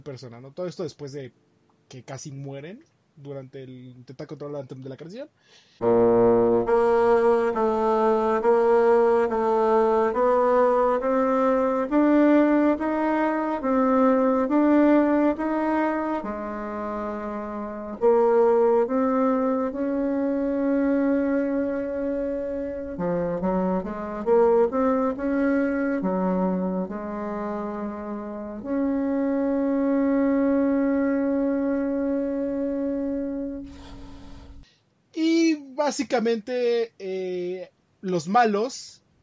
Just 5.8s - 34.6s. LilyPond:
\new Staff \with { instrumentName = "bassoon" } { \time 4/4 \tempo 4 = 69 ais,4 ais4 a4 ais4 | a4 b4 c'4 d'4 | dis'4 c'4 d'4 dis'4 | gis2 ais4 c'4 |
cis'2.~ cis'8. f16~ | f16 fis8 gis8 ais8 c'8 cis'4 fis8.~ | fis16 gis2 cis'4.~ cis'16~ | cis'1 | }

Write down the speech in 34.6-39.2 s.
Y básicamente eh, los malos,